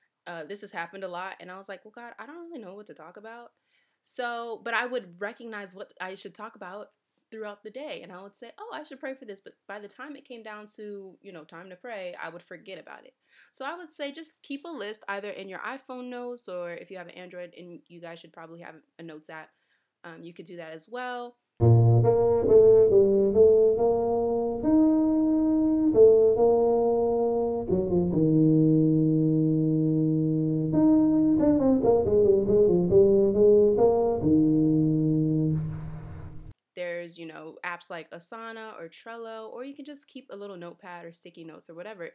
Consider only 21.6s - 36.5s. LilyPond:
\new Staff \with { instrumentName = "tuba" } { \time 4/4 \tempo 4 = 138 ais,4 ais4 a4 g4 | a4 ais2 dis'4~ | dis'2 a4 ais4~ | ais2 fis8 f8 dis4~ |
dis1~ | dis4 dis'4. d'8 c'8 ais8 | gis8 g8 gis8 f8 g4 gis4 | ais4 dis2. | }